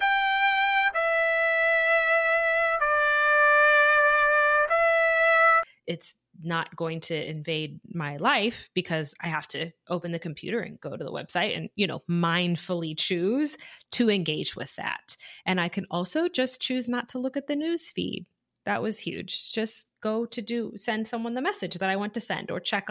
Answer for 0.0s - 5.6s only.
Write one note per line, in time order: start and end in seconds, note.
0.00 0.92 G5
0.94 2.80 E5
2.80 4.67 D5
4.69 5.62 E5